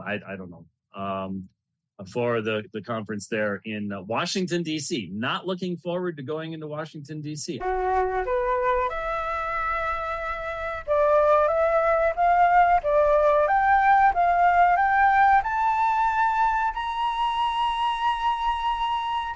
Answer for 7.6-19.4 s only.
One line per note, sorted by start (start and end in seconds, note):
7.60 8.24 F#4
8.25 8.89 B4
8.89 10.84 E5
10.86 11.48 D5
11.48 12.13 E5
12.15 12.80 F5
12.83 13.47 D5
13.47 14.12 G5
14.14 14.76 F5
14.76 15.41 G5
15.43 16.73 A5
16.74 19.35 A#5